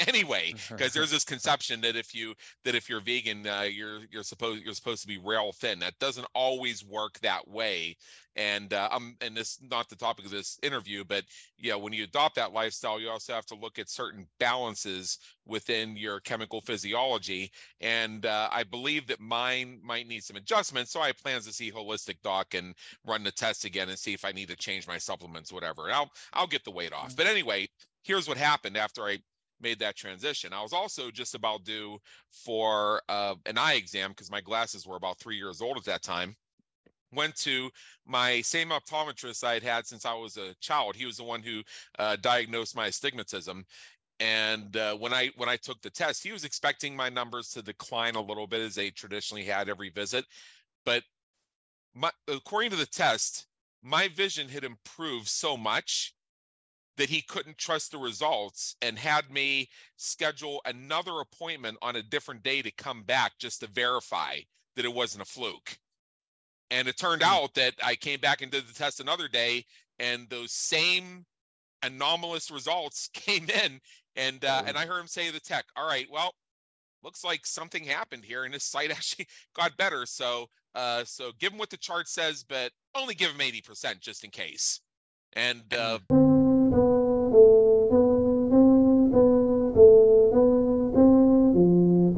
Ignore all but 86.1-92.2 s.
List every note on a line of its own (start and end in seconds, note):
86.10 86.71 C4
86.71 87.31 B3
87.31 87.90 A3
87.90 88.50 B3
88.50 89.11 C4
89.12 89.73 B3
89.75 90.32 A3
90.32 90.92 B3
90.94 91.54 C4
91.54 92.14 F3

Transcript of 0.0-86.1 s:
anyway. Because there's this conception that if you that if you're vegan, uh, you're you're supposed you're supposed to be rail thin. That doesn't always work that way. And uh, I'm and this not the topic of this interview, but yeah, when you adopt that lifestyle, you also have to look at certain balances within your chemical physiology. And uh, I believe that mine might need some adjustments. So I plans to see holistic doc and run the test again and see if I need to change my supplements, whatever. And I'll I'll get the weight off. Mm-hmm. But anyway, here's what happened after I made that transition. I was also just about due for uh, an eye exam because my glasses were about three years old at that time went to my same optometrist I had had since I was a child. He was the one who uh, diagnosed my astigmatism. And uh, when I when I took the test, he was expecting my numbers to decline a little bit as they traditionally had every visit. But my, according to the test, my vision had improved so much that he couldn't trust the results and had me schedule another appointment on a different day to come back just to verify that it wasn't a fluke. And it turned hmm. out that I came back and did the test another day, and those same anomalous results came in. And uh, and I heard him say to the tech, "All right, well, looks like something happened here, and his sight actually got better. So uh, so give him what the chart says, but only give him eighty percent just in case." And uh, mm.